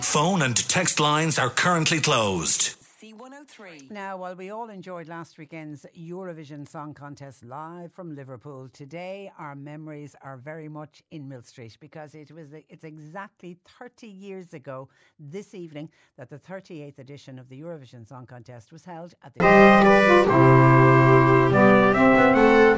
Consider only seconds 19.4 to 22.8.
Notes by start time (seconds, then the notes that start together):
19.40 G3 G4 C5 D#5
19.83 B4 D5
20.05 F4
20.24 C3 E4 G4 C5
21.50 G3 B3 D5
21.92 C4 E5
22.16 B3
22.34 A3 A4 F#5